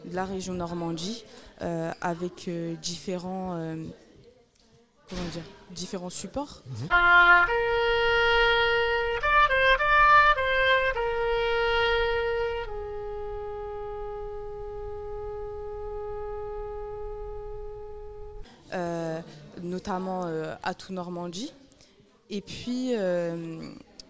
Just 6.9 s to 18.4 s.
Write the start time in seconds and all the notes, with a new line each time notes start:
6.90 F4
7.47 A#4
9.22 D5
9.49 C5
9.78 D5
10.36 C5
10.94 A#4
12.66 G#4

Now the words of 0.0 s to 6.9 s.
de la région Normandie, euh, avec euh, différents, euh, comment dire, différents supports,